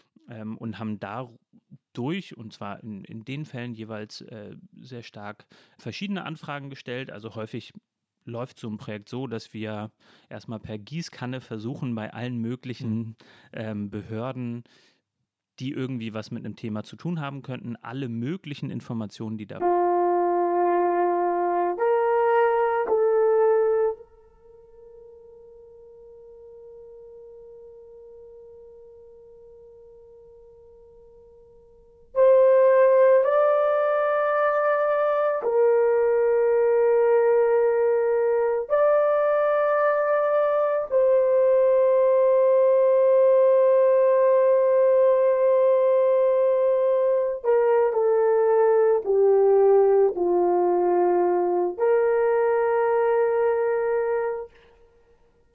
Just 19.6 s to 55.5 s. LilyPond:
\new Staff \with { instrumentName = "horn" } { \time 4/4 \tempo 4 = 55 f'2 ais'4 a'4 | ais'1~ | ais'2.~ ais'8 c''8~ | c''8 d''2 ais'4.~ |
ais'4. d''2 c''8~ | c''1~ | c''4. ais'8 a'4 g'4 | f'4. ais'2~ ais'8 | }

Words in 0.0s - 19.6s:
ähm, und haben dadurch, und zwar in, in den Fällen jeweils äh, sehr stark verschiedene Anfragen gestellt, also häufig läuft so ein Projekt so, dass wir erstmal per Gießkanne versuchen, bei allen möglichen mhm. ähm, Behörden die irgendwie was mit einem Thema zu tun haben könnten, alle möglichen Informationen, die da